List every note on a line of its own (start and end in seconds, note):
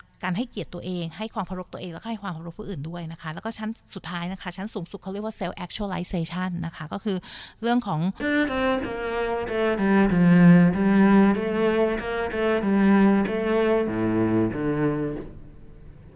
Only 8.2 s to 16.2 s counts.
8.20 8.48 D4
8.48 8.79 C4
8.84 9.47 A#3
9.48 9.78 A3
9.78 10.09 G3
10.09 10.73 F3
10.73 11.35 G3
11.35 11.98 A3
11.99 12.31 A#3
12.31 12.62 A3
12.62 13.25 G3
13.27 13.87 A3
13.87 14.50 A2
14.52 15.16 D3